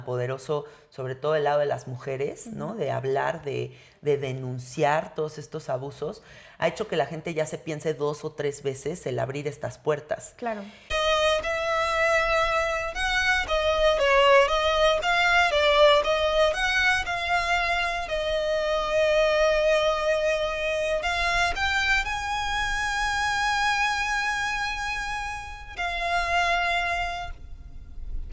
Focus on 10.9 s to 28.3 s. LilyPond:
\new Staff \with { instrumentName = "violin" } { \time 4/4 \tempo 4 = 117 dis''4 e''2. | fis''4 dis''4 cis''4 dis''4 | f''4 d''4 dis''4 fis''4 | f''2 dis''2~ |
dis''2.~ dis''8. f''16~ | f''8. g''4 gis''2~ gis''16~ | gis''1~ | gis''4 f''2. | }